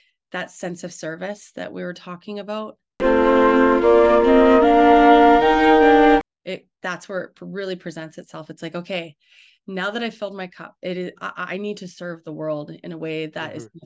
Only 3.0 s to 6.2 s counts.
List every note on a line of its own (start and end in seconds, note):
3.00 3.81 A3
3.00 3.81 C4
3.00 4.61 F4
3.00 3.80 C5
3.81 5.38 A#3
3.81 4.22 A#3
3.81 4.22 D5
4.23 4.61 C4
4.23 4.62 D#5
4.61 5.41 D4
4.61 6.21 A#4
4.61 5.41 F5
5.38 6.18 D#3
5.38 5.80 D#4
5.38 6.21 G5
5.80 6.20 D4